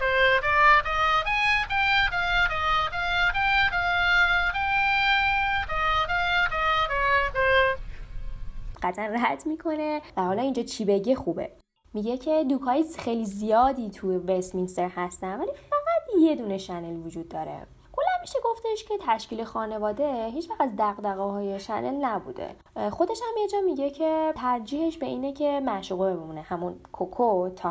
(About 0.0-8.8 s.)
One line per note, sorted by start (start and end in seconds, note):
0.00 0.41 C5
0.41 0.83 D5
0.84 1.25 D#5
1.25 1.66 G#5
1.69 2.10 G5
2.11 2.49 F5
2.49 2.90 D#5
2.92 3.33 F5
3.34 3.71 G5
3.71 4.53 F5
4.53 5.66 G5
5.68 6.08 D#5
6.08 6.49 F5
6.50 6.88 D#5
6.88 7.29 C#5
7.34 7.75 C5